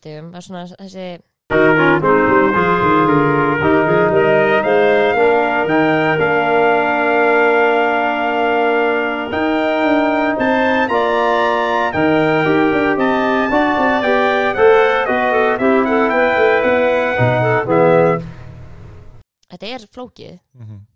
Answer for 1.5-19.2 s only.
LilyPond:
<<
  \new Staff \with { instrumentName = "trumpet" } { \time 4/4 \tempo 4 = 115 ais'4 c''2 ais'4~ | ais'4 dis''4 f''2 | g''4 f''2.~ | f''2. g''4~ |
g''4 a''4 ais''2 | g''2 a''2 | g''4 fis''4 dis''4 e''8 fis''8 | g''4 fis''2 e''4 | }
  \new Staff \with { instrumentName = "clarinet" } { \time 4/4 fis'8 f'8 dis'4 gis'2 | g'8 gis'8 ais'4 c''4 ais'4~ | ais'1~ | ais'1~ |
ais'4 c''4 d''2 | ais'2 dis''4 d''4~ | d''4 c''4 b'8 a'8 g'8 a'8 | b'2~ b'8 a'8 gis'4 | }
  \new Staff \with { instrumentName = "trombone" } { \time 4/4 dis'8 cis'8 c'4 f'2 | dis'2. d'4 | dis'4 d'2.~ | d'2. dis'4~ |
dis'2 f'2 | dis'4 g'2 fis'4 | g'4 a'4 fis'4 e'4~ | e'2 dis'4 b4 | }
  \new Staff \with { instrumentName = "tuba" } { \time 4/4 dis4 gis8 g8 f8 dis8 d4 | dis8 f8 g4 gis4 ais4 | dis4 ais2.~ | ais2. dis'4 |
d'4 c'4 ais2 | dis4 dis'8 d'8 c'4 d'8 c'8 | b4 a4 b4 c'4 | b8 a8 b4 b,4 e4 | }
>>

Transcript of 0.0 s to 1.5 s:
svona, þessi,